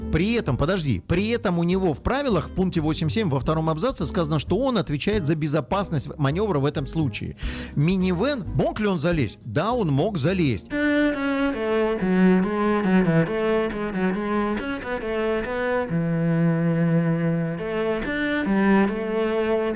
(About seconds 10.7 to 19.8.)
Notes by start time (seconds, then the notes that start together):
10.71 D4
11.14 C#4
11.53 A3
12.01 F#3
12.43 G#3
12.84 F#3
13.05 E3
13.26 A3
13.72 G#3
13.93 F#3
14.14 G#3
14.59 C#4
14.82 B3
15.01 A3
15.44 B3
15.89 E3
17.58 A3
18.05 D4
18.45 G3
18.88 A3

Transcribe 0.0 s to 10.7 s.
при этом, подожди, при этом у него в правилах в пункте 8.7 во втором абзаце сказано, что он отвечает за безопасность маневра в этом случае. Минивэн, мог ли он залезть? Да, он мог залезть.